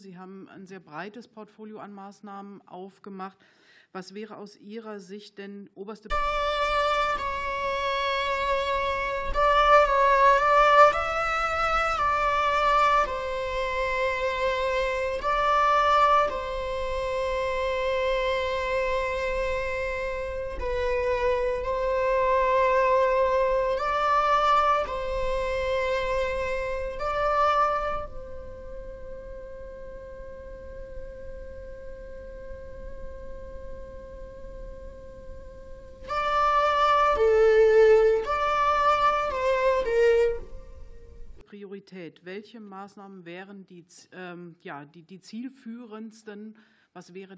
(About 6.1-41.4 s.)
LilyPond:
\new Staff \with { instrumentName = "viola" } { \time 4/4 \tempo 4 = 56 d''4 cis''2 d''8 cis''8 | d''8 e''4 d''4 c''4.~ | c''8 d''4 c''2~ c''8~ | c''4. b'4 c''4.~ |
c''8 d''4 c''2 d''8~ | d''8 c''2.~ c''8~ | c''1 | d''4 a'4 d''4 c''8 ais'8 | }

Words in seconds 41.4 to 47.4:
Priorität? Welche Maßnahmen wären die, ähm, ja, die, die zielführendsten? Was wäre